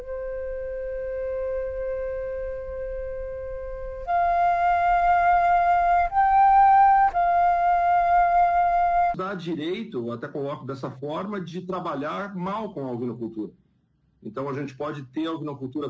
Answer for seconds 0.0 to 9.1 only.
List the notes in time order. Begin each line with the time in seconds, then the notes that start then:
0.00 C5
4.06 F5
6.09 G5
7.12 F5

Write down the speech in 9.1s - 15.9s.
dá direito, até coloco dessa forma, de trabalhar mal com a ovinocultura. Então a gente pode ter a ovinocultura